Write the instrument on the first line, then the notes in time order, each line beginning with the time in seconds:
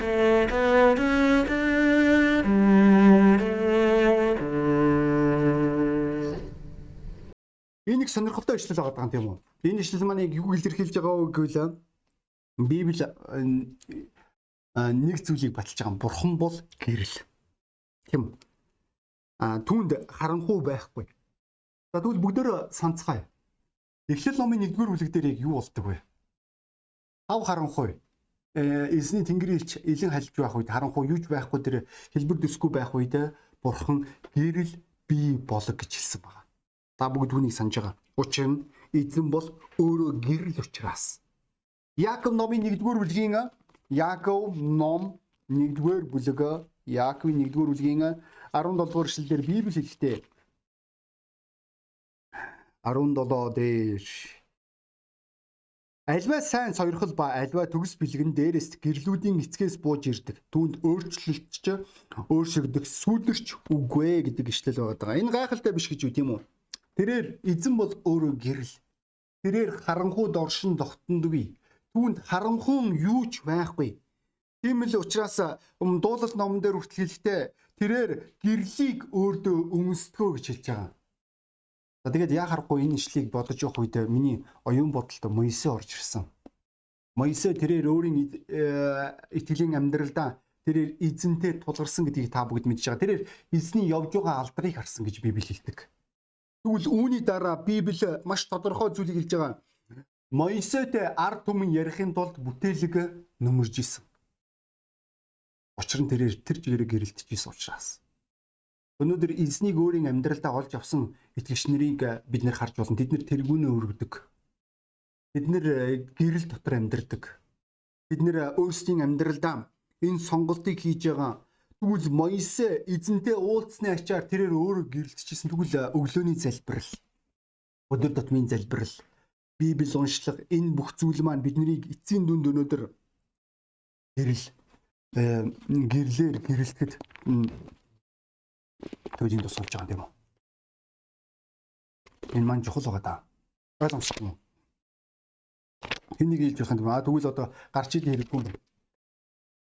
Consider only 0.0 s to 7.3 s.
cello
0.00 A3
0.50 B3
0.97 C#4
1.47 D4
2.44 G3
3.39 A3
4.39 D3